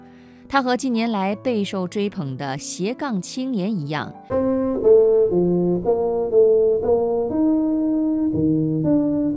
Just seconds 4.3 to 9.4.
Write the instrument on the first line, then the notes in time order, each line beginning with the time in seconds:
tuba
4.30 C4
4.82 A3
5.30 F3
5.84 A#3
6.30 A3
6.82 A#3
7.29 D#4
8.33 D#3
8.84 D4